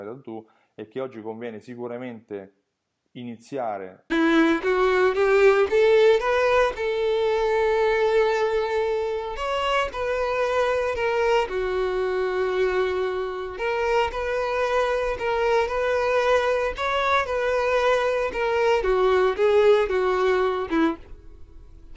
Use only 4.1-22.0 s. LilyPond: \new Staff \with { instrumentName = "violin" } { \time 4/4 \tempo 4 = 114 e'4 fis'4 g'4 a'4 | b'4 a'2.~ | a'2 cis''4 b'4~ | b'4 ais'4 fis'2~ |
fis'2 ais'4 b'4~ | b'4 ais'4 b'2 | cis''4 b'2 ais'4 | fis'4 gis'4 fis'4. e'8 | }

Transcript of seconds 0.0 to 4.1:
hai dato tu, è che oggi conviene sicuramente iniziare